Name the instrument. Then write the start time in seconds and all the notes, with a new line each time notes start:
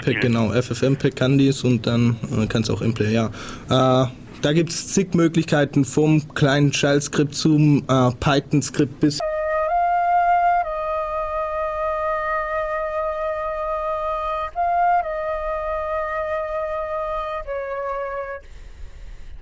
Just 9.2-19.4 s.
flute
9.20 D#5
9.68 F5
10.63 D#5
14.55 F5
15.02 D#5
17.45 C#5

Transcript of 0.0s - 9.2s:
abspielen. genau. FFmpeg kann dies und dann äh, kann es auch M-Player, ja. Äh, da gibt's zig Möglichkeiten vom kleinen Shell-Skript zum äh, Python-Skript bis